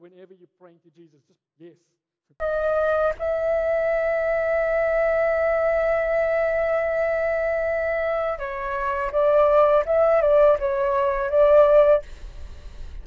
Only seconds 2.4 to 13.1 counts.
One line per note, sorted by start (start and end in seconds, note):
2.40 3.12 D#5
3.18 8.38 E5
8.38 9.11 C#5
9.12 9.84 D5
9.85 10.21 E5
10.21 10.57 D5
10.59 11.29 C#5
11.29 12.02 D5